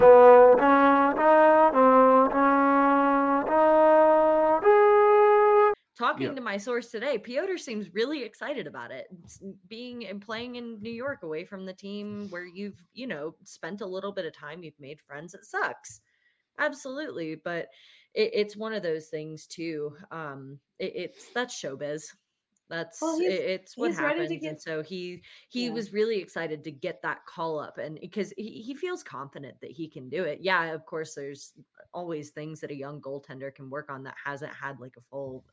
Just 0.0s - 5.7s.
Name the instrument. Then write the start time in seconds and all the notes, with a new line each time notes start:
trombone
0.00 B3
0.58 C#4
1.16 D#4
1.73 C4
2.31 C#4
3.47 D#4
4.62 G#4